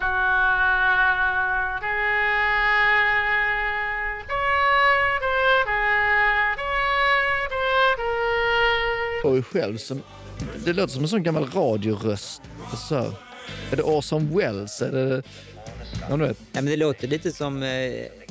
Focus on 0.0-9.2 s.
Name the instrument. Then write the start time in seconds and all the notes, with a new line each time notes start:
oboe
0.00 F#4
1.81 G#4
4.28 C#5
5.20 C5
5.65 G#4
6.57 C#5
7.50 C5
7.97 A#4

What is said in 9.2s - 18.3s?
Bowie själv som, det låter som en sån gammal radioröst. Så här, är det Orson Welles? Är det, ja, du vet. Ja, men det låter lite som eh,